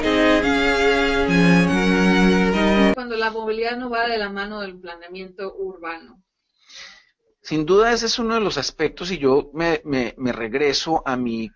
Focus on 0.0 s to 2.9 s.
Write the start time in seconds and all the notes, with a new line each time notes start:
0.00 C4 D#4 G#4 D#5
0.42 C#4 F5
1.27 F3 G#5
1.67 F#3 A#4 F#5
2.53 G3 D#4 D#5
2.75 C#4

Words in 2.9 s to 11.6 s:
cuando la movilidad no va de la mano del planeamiento urbano? Sin duda ese es uno de los aspectos y yo me, regreso a mi